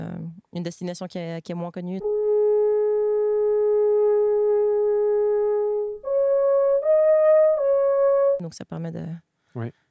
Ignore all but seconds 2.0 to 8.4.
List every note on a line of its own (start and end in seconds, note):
2.00 6.00 G#4
6.03 6.82 C#5
6.82 7.57 D#5
7.57 8.37 C#5